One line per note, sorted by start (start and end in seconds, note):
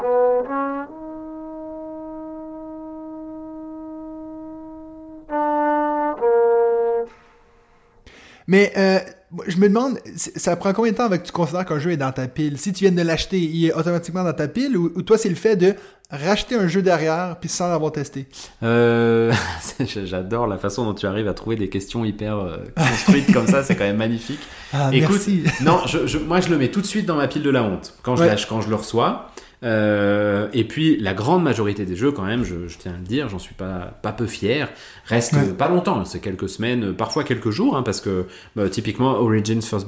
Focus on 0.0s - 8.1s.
0.00 0.44 B3
0.44 0.87 C#4
0.87 5.29 D#4
5.29 6.17 D4
6.18 7.06 A#3